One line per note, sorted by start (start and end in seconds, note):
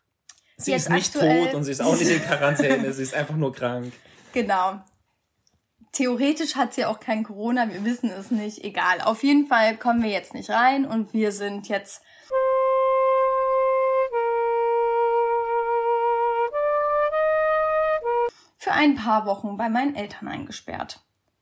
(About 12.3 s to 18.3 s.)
12.30 14.09 C5
14.09 16.49 A#4
16.51 17.10 D5
17.10 18.00 D#5
18.01 18.29 A#4